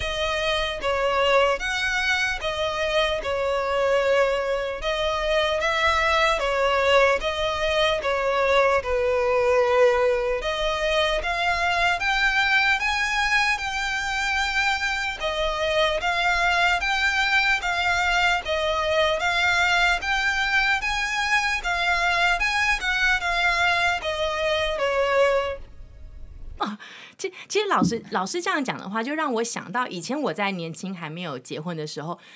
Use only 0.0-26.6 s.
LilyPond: \new Staff \with { instrumentName = "violin" } { \time 4/4 \tempo 4 = 75 dis''4 cis''4 fis''4 dis''4 | cis''2 dis''4 e''4 | cis''4 dis''4 cis''4 b'4~ | b'4 dis''4 f''4 g''4 |
gis''4 g''2 dis''4 | f''4 g''4 f''4 dis''4 | f''4 g''4 gis''4 f''4 | gis''8 fis''8 f''4 dis''4 cis''4 | }